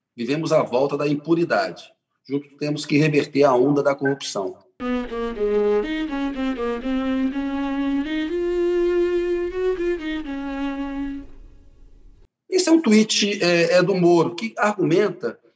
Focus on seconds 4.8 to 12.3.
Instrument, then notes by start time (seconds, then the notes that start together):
viola
4.80 B3
5.10 A#3
5.36 G#3
5.83 D#4
6.08 C#4
6.34 C4
6.56 A#3
6.82 C4
7.32 C#4
8.05 D#4
8.29 F4
9.51 F#4
9.77 F4
9.99 D#4
10.24 C#4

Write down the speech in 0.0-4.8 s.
Vivemos a volta da impunidade. Juntos temos que reverter a onda da corrupção.